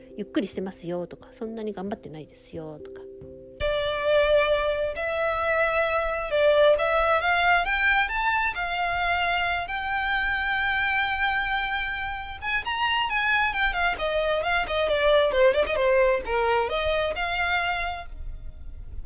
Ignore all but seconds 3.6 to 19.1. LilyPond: \new Staff \with { instrumentName = "violin" } { \time 4/4 \tempo 4 = 133 d''2. e''4~ | e''2 d''4 e''4 | f''4 g''4 a''4 f''4~ | f''4. g''2~ g''8~ |
g''2.~ g''8 gis''8 | ais''4 gis''4 g''8 f''8 dis''4 | f''8 dis''8 d''4 c''8 d''16 dis''16 c''4 | ais'4 dis''4 f''2 | }